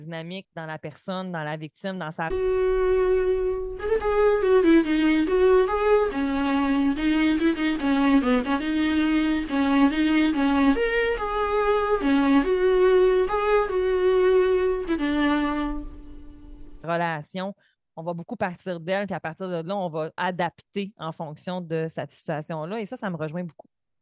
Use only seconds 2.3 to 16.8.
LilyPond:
\new Staff \with { instrumentName = "viola" } { \time 4/4 \tempo 4 = 142 fis'2.~ fis'8 gis'16 a'16 | gis'4 fis'8 e'8 dis'4 fis'4 | gis'4 cis'2 dis'4 | e'8 dis'8 cis'4 b8 cis'8 dis'4~ |
dis'4 cis'4 dis'4 cis'4 | ais'4 gis'2 cis'4 | fis'2 gis'4 fis'4~ | fis'4.~ fis'16 e'16 d'2 | }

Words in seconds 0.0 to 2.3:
dynamique, dans la personne, dans la victime, dans sa